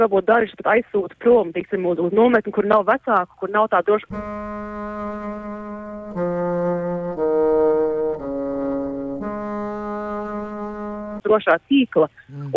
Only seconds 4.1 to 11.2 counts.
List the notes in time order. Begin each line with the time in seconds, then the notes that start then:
4.11 G#3
6.14 F3
7.15 D#3
8.18 C#3
9.19 G#3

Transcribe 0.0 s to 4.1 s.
varbūt dažus pat aizsūta prom, teiksim, uz, uz nometni, kur nav vecāku, kur nav tā droš,